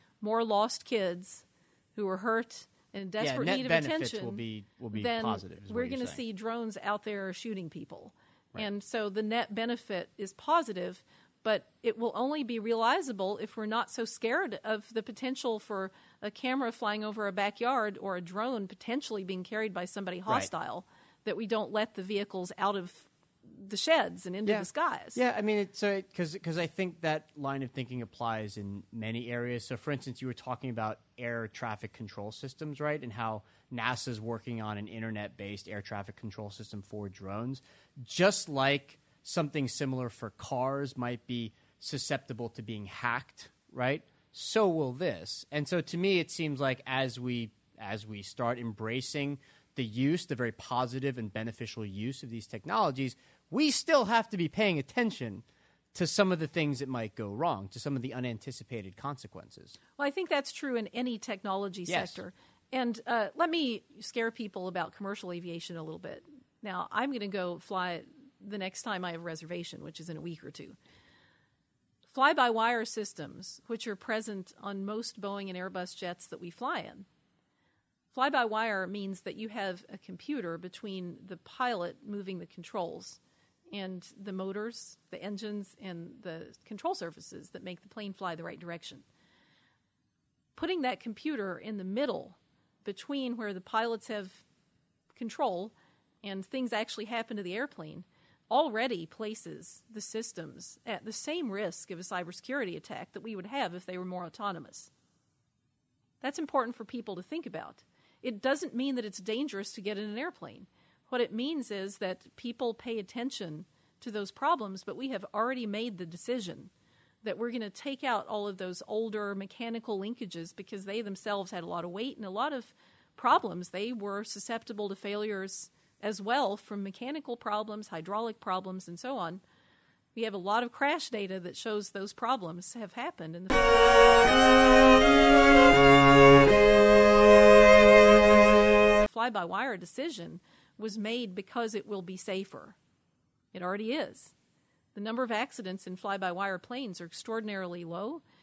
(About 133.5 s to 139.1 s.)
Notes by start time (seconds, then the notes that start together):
133.50 A#3 A#4 C#5 F#5
134.25 C4 G#4 D#5
135.00 C#4 F5
135.36 C#5
135.54 C5
135.72 C#3 C#5
136.47 G#3 C5 D#5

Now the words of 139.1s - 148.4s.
fly by wire decision was made because it will be safer. It already is. The number of accidents in fly by wire planes are extraordinarily low,